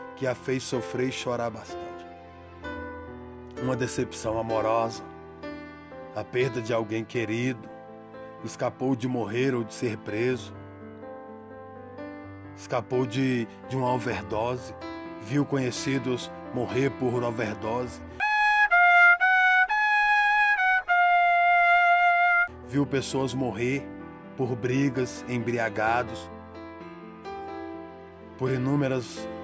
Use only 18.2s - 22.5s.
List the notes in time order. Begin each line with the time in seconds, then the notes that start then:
18.20 G#5
18.70 F5
19.19 F#5
19.68 G#5
20.57 F#5
20.88 F5